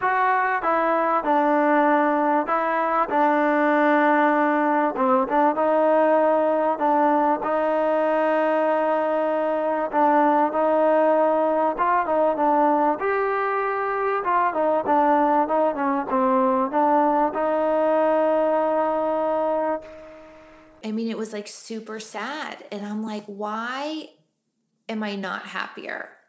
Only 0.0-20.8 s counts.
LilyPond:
\new Staff \with { instrumentName = "trombone" } { \time 4/4 \tempo 4 = 97 fis'4 e'4 d'2 | e'4 d'2. | c'8 d'8 dis'2 d'4 | dis'1 |
d'4 dis'2 f'8 dis'8 | d'4 g'2 f'8 dis'8 | d'4 dis'8 cis'8 c'4 d'4 | dis'1 | }